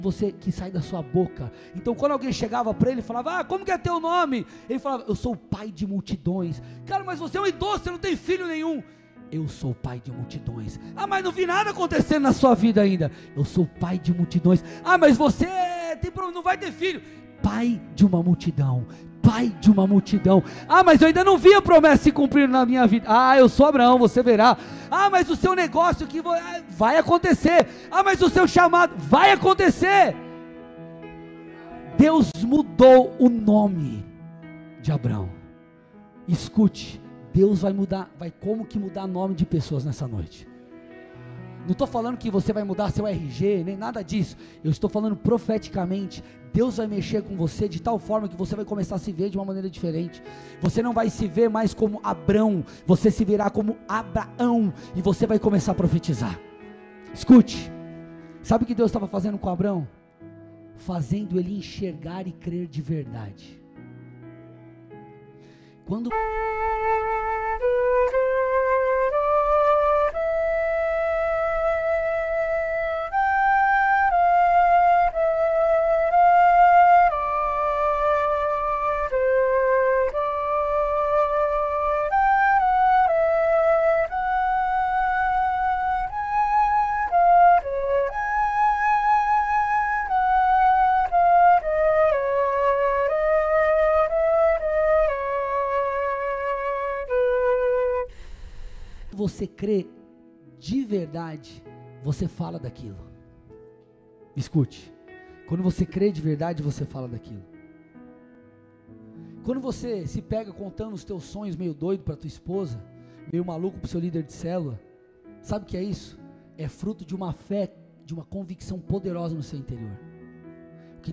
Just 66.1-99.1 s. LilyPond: \new Staff \with { instrumentName = "flute" } { \time 4/4 \tempo 4 = 60 a'4. b'8 c''4 d''4 | e''2. g''4 | f''4 e''4 f''4 d''4~ | d''4 c''4 d''2 |
g''8 fis''8 e''4 fis''2 | gis''4 f''8 cis''8 gis''2 | fis''4 f''8 dis''8 cis''4 dis''4 | e''8 dis''8 cis''2 b'4 | }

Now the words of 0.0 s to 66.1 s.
você que sai da sua boca. Então, quando alguém chegava para ele e falava: "Ah, como que é teu nome?" Ele falava: "Eu sou o pai de multidões". Cara, mas você é um idoso, você não tem filho nenhum. Eu sou pai de multidões. Ah, mas não vi nada acontecendo na sua vida ainda. Eu sou pai de multidões. Ah, mas você tem não vai ter filho. Pai de uma multidão. Pai de uma multidão. Ah, mas eu ainda não vi a promessa se cumprir na minha vida. Ah, eu sou Abraão, você verá. Ah, mas o seu negócio que vai acontecer. Ah, mas o seu chamado vai acontecer. Deus mudou o nome de Abraão. Escute, Deus vai mudar, vai como que mudar nome de pessoas nessa noite. Não estou falando que você vai mudar seu RG, nem nada disso. Eu estou falando profeticamente. Deus vai mexer com você de tal forma que você vai começar a se ver de uma maneira diferente. Você não vai se ver mais como Abrão, você se verá como Abraão e você vai começar a profetizar. Escute, sabe o que Deus estava fazendo com Abrão? Fazendo ele enxergar e crer de verdade. Quando